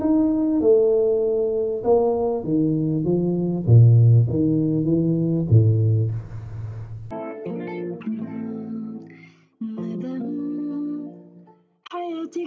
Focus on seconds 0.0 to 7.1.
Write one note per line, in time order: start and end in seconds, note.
0.00 0.60 D#4
0.60 1.83 A3
1.84 2.44 A#3
2.44 3.04 D#3
3.04 3.65 F3
3.66 4.27 A#2
4.29 4.84 D#3
4.84 5.45 E3
5.49 6.11 A2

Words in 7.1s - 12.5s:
ندم حياتي